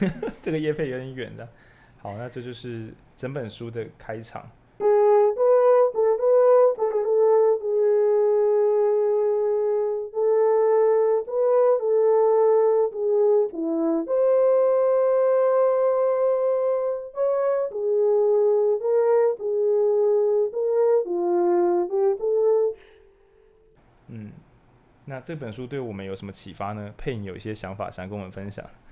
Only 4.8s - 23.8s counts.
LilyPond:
\new Staff \with { instrumentName = "horn" } { \time 4/4 \tempo 4 = 107 gis'4 b'4 a'8 b'4 a'16 gis'16 | a'4 gis'2.~ | gis'4. a'2 b'8~ | b'8 a'2 gis'4 e'8~ |
e'8 c''2.~ c''8~ | c''2 cis''4 gis'4~ | gis'4 ais'4 gis'2 | ais'4 f'4. g'8 a'4 | }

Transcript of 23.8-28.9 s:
嗯。那这本书对我们有什么启发呢？佩颖有一些想法想跟我们分享，